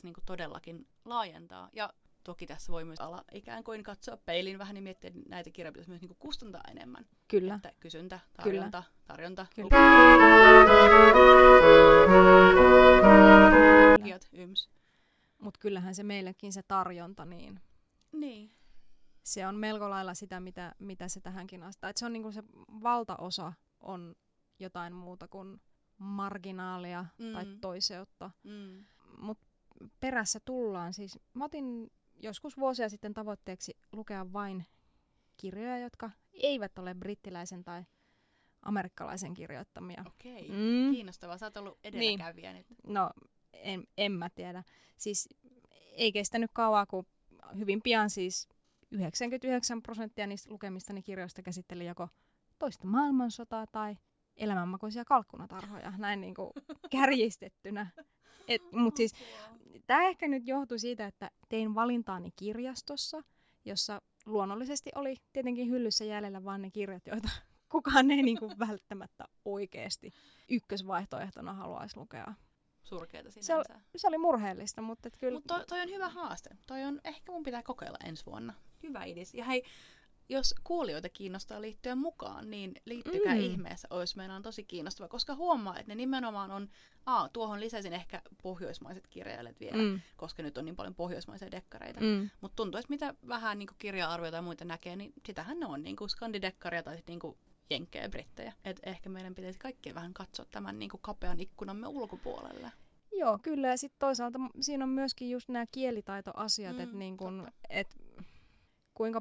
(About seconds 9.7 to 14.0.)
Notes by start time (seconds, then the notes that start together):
9.71 C#4 E4 G#4 C#5
9.93 B3
10.18 A3 A4
10.40 F#4 D#5
10.65 G#3 G#4 B4 E5
10.90 A3 C#5
11.11 B3 F#4 D#5
11.35 B4
11.59 E3 G#4 C#5
12.05 F#3 F#4 A#4
12.55 B2 B4 D#5
13.01 G3 D#4 A#4
13.51 G#3 G#4 B4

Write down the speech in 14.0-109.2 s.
lukijat, yms. Mutta kyllähän se meillekin se tarjonta, niin, niin. se on melko lailla sitä, mitä, mitä se tähänkin astaa. Et se on niinku se valtaosa on jotain muuta kuin marginaalia mm. tai toiseutta. Mm. Mutta perässä tullaan. Siis mä otin joskus vuosia sitten tavoitteeksi lukea vain kirjoja, jotka eivät ole brittiläisen tai amerikkalaisen kirjoittamia. Okei, mm. kiinnostavaa. Sä oot ollut edelläkävijä niin. nyt. No, en, en mä tiedä. Siis ei kestänyt kauaa, kun hyvin pian siis 99 prosenttia niistä lukemistani kirjoista käsitteli joko toista maailmansotaa tai elämänmakuisia kalkkunatarhoja, näin niin kuin kärjistettynä. Mutta siis tämä ehkä nyt johtui siitä, että tein valintaani kirjastossa, jossa luonnollisesti oli tietenkin hyllyssä jäljellä vain ne kirjat, joita kukaan ei niin kuin välttämättä oikeasti ykkösvaihtoehtona haluaisi lukea. Surkeata sinänsä. Se, oli, se oli murheellista, mutta kyllä... Mutta toi, toi on hyvä haaste. Toi on, ehkä mun pitää kokeilla ensi vuonna. Hyvä idis. Ja hei, jos kuulijoita kiinnostaa liittyä mukaan, niin liittykää mm. ihmeessä, olisi meidän tosi kiinnostava, koska huomaa, että ne nimenomaan on, a, tuohon lisäisin ehkä pohjoismaiset kirjailijat vielä, mm. koska nyt on niin paljon pohjoismaisia dekkareita, mm. mutta tuntuu, että mitä vähän niin kirja-arvioita ja muita näkee, niin sitähän ne on niin kuin skandidekkaria tai niin kuin jenkkejä ja brittejä. Et ehkä meidän pitäisi kaikkien vähän katsoa tämän niin kuin kapean ikkunamme ulkopuolelle. Joo, kyllä. Ja sitten toisaalta siinä on myöskin just nämä kielitaitoasiat, mm, että niin kun, et kuinka